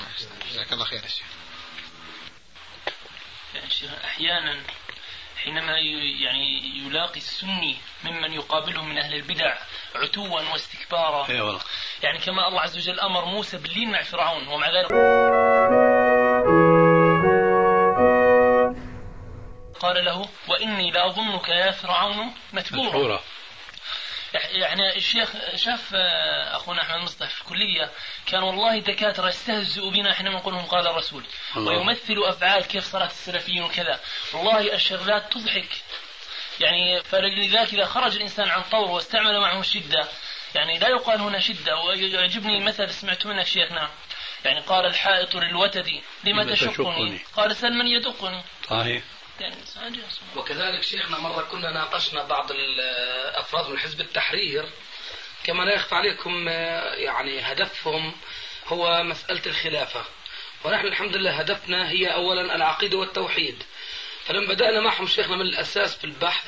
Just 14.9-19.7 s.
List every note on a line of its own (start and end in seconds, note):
14.90 15.67 A#3
14.90 16.43 F#4
14.90 16.04 C#5
14.90 15.30 F#5
15.31 15.69 E5
15.68 16.44 B3
15.68 16.46 D#5
16.06 17.20 B4
16.44 17.20 E3
16.44 17.20 G#4
16.44 17.95 C#5
17.20 17.96 F#3
17.20 18.74 F#4
17.20 17.96 A#4
17.95 18.73 B3
17.95 18.72 B4
17.95 18.71 D#5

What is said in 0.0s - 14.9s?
جزاك الله خير الشيخ يعني أحيانا حينما يعني يلاقي السني ممن يقابله من أهل البدع عتوا واستكبارا. أيوة. يعني كما الله عز وجل أمر موسى باللين مع فرعون ومع ذلك